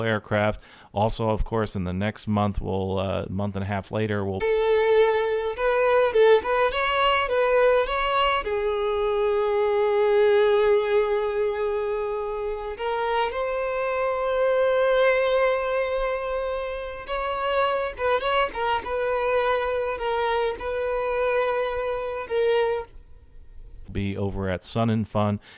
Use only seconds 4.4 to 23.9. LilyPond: \new Staff \with { instrumentName = "violin" } { \time 4/4 \tempo 4 = 104 a'2 b'4 a'8 b'8 | cis''4 b'4 cis''4 gis'4~ | gis'1~ | gis'2~ gis'8 ais'4 c''8~ |
c''1~ | c''2 cis''4. b'8 | cis''8 ais'8 b'2 ais'4 | b'2. ais'4 | }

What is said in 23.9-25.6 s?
be over at Sun and Fun